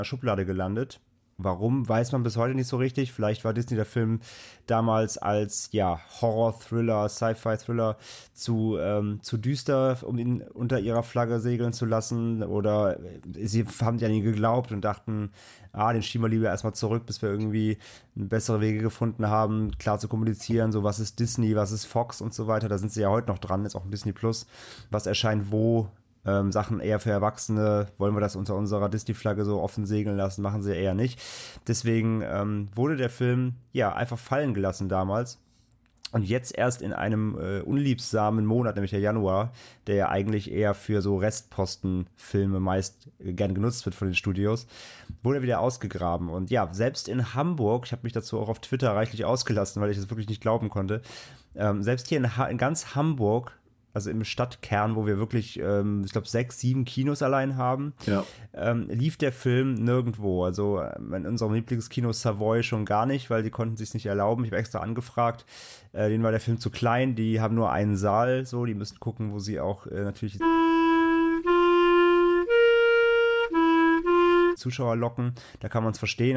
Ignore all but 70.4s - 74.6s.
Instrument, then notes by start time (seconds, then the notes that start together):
clarinet
70.40 E4
71.43 F4
72.46 A#4
73.50 E4
74.02 F4